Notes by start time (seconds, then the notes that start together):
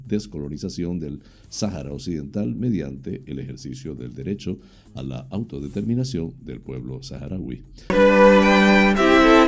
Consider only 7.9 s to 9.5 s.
7.90 G3 D4 B4
8.42 G5
8.96 C4 E4 G4 E5
9.22 A4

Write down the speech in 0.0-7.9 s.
descolonización del Sáhara Occidental mediante el ejercicio del derecho a la autodeterminación del pueblo saharaui.